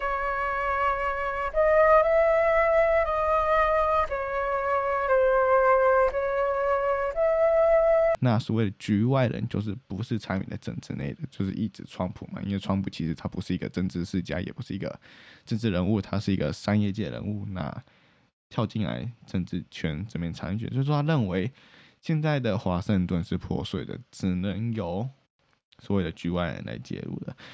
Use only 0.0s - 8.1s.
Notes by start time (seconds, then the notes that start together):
0.00 C#5
1.53 D#5
2.02 E5
3.05 D#5
4.09 C#5
5.08 C5
6.11 C#5
7.14 E5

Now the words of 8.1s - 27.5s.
那所谓的局外人，就是不是参与在政治内的，就是一直川普嘛。因为川普其实他不是一个政治世家，也不是一个政治人物，他是一个商业界人物。那跳进来政治圈这边参选，所以说他认为现在的华盛顿是破碎的，只能由所谓的局外人来介入的。